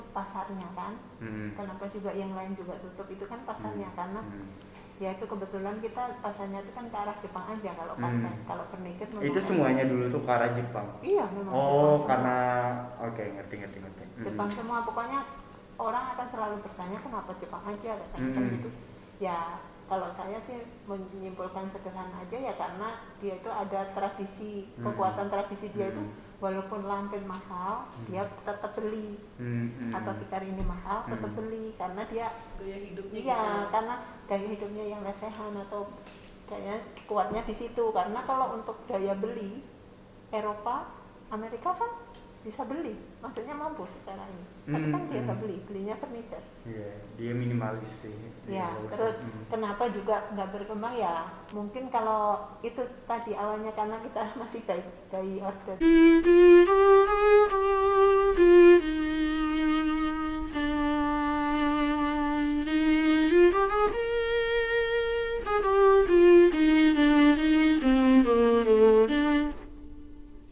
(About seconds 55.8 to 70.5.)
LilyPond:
\new Staff \with { instrumentName = "viola" } { \time 4/4 \tempo 4 = 140 e'4 f'4 g'4 gis'4 | g'2 f'4 dis'4~ | dis'2. d'4~ | d'1 |
dis'4. f'8 g'8 gis'8 ais'4~ | ais'2~ ais'8 gis'8 g'4 | f'4 dis'4 d'4 dis'4 | c'4 ais4 a4 d'4 | }